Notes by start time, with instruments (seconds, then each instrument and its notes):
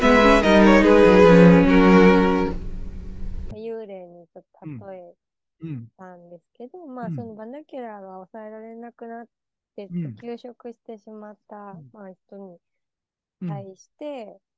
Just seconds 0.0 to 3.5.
0.00 cello G#3, viola B3, violin B4 E5
0.21 viola C#4
0.41 cello G3, viola D#4, violin A#4 D#5
0.65 violin C#5
0.82 cello G#3, violin G#4 B4
1.05 cello F#3
1.23 cello F3, viola C#4
1.63 cello F#3, violin F#4 A#4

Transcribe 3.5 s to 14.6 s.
まあ幽霊にちょっと例えうん。たんですけど、まあ、うん。そのバナキュラーが抑えられなくなって、うん。休職してしまった、うん。まあ、人にうん。対して、